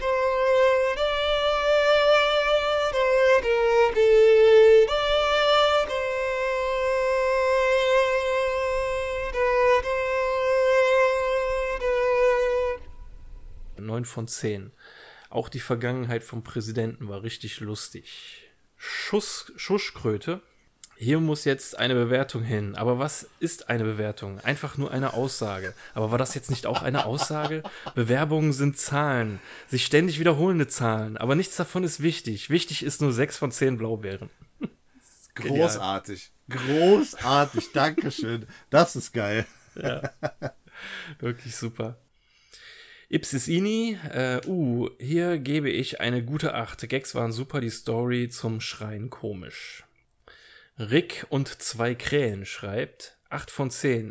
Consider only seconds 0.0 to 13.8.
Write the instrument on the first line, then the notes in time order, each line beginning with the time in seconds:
violin
0.00 C5
0.96 D5
2.92 C5
3.42 A#4
3.94 A4
4.87 D5
5.88 C5
9.33 B4
9.83 C5
11.79 B4